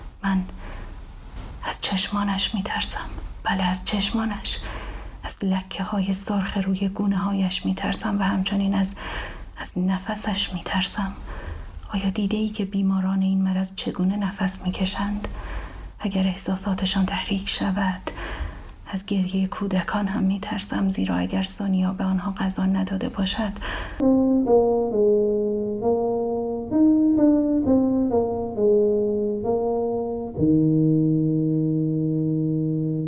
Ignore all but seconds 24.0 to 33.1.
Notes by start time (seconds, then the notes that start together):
24.00 C4
24.45 A#3
24.91 G#3
25.81 A#3
26.71 D#4
27.17 D4
27.65 C4
28.10 A#3
28.55 G#3
29.43 A#3
30.38 D#3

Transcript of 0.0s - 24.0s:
من از چشمانش می ترسم. بله از چشمانش از لکه های سرخ روی گونه هایش می ترسم و همچنین از از نفسش می ترسم آیا دیده ای که بیماران این مرض چگونه نفس می کشند؟ اگر احساساتشان تحریک شود از گریه کودکان هم می ترسم زیرا اگر سونیا به آنها غذا نداده باشد